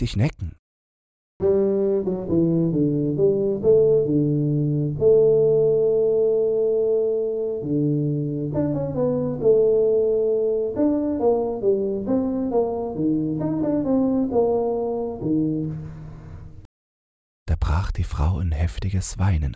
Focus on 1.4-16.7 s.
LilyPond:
\new Staff \with { instrumentName = "tuba" } { \time 4/4 \tempo 4 = 135 g4. fis8 e4 d4 | g4 a4 d2 | a1~ | a2 d2 |
d'8 cis'8 b4 a2~ | a4 d'4 ais4 g4 | c'4 ais4 dis4 dis'8 d'8 | c'4 ais2 dis4 | }